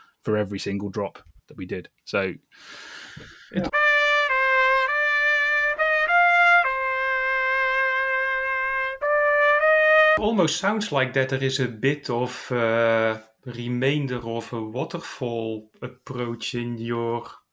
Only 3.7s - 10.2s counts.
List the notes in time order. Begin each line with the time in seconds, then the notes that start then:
3.72 D5
4.29 C5
4.87 D5
5.77 D#5
6.07 F5
6.64 C5
9.01 D5
9.60 D#5